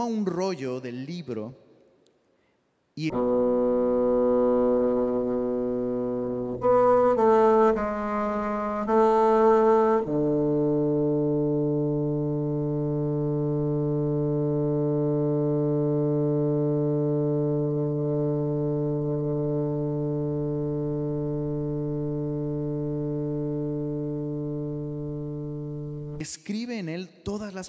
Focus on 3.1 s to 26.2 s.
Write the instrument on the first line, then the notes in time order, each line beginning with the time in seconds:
bassoon
3.10 B2
6.60 B3
7.15 A3
7.74 G#3
8.86 A3
10.05 D3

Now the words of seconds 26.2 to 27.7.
escribe en él todas las